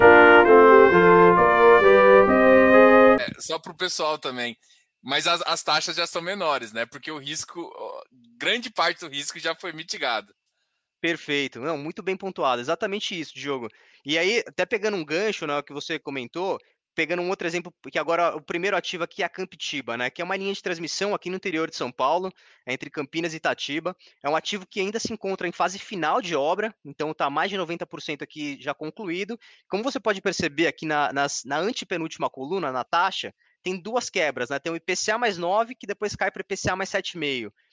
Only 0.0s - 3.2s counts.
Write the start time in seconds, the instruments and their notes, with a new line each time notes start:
0.00 tuba A#3, trombone D4, horn F4, trumpet A#4
0.44 tuba A3, trombone C4, trumpet C5
0.68 horn G4
0.91 tuba F3, trombone F4, horn A4
1.36 tuba A#3, horn A#4, trumpet D5
1.80 tuba G3, trombone G4, horn B4
2.26 tuba C4, horn C5, trumpet D#5
2.72 trombone G#4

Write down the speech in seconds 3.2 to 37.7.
é, só para o pessoal também. Mas as, as, taxas já são menores, né? Porque o risco, grande parte do risco já foi mitigado. Perfeito, não, muito bem pontuado, exatamente isso, Diogo. E aí, até pegando um gancho, né, que você comentou, pegando um outro exemplo, que agora o primeiro ativo aqui é a Campitiba, né, que é uma linha de transmissão aqui no interior de São Paulo, entre Campinas e Itatiba. É um ativo que ainda se encontra em fase final de obra, então está mais de 90% aqui já concluído. Como você pode perceber aqui na, nas, na antepenúltima coluna, na taxa, tem duas quebras, né? Tem o IPCA mais 9, que depois cai para o IPCA mais 7,5.